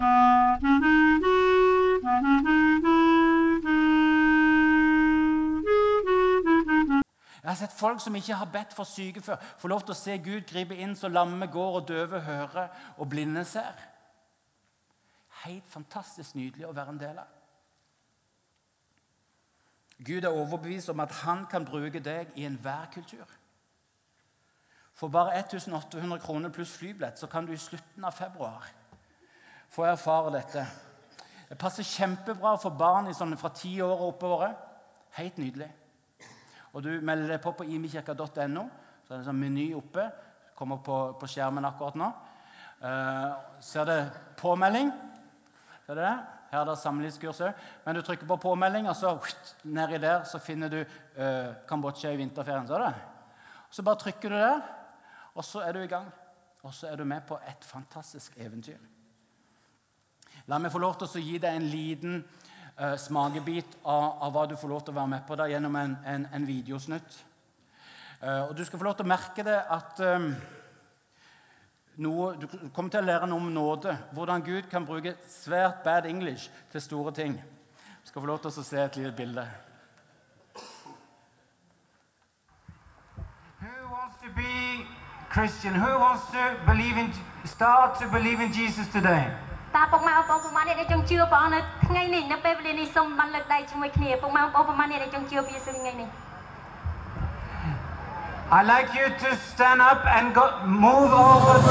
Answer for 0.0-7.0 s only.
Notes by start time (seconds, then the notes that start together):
0.00 B3
0.61 C#4
0.80 D#4
1.20 F#4
2.02 B3
2.21 C#4
2.42 D#4
2.80 E4
3.62 D#4
5.63 G#4
6.03 F#4
6.42 E4
6.65 D#4
6.85 C#4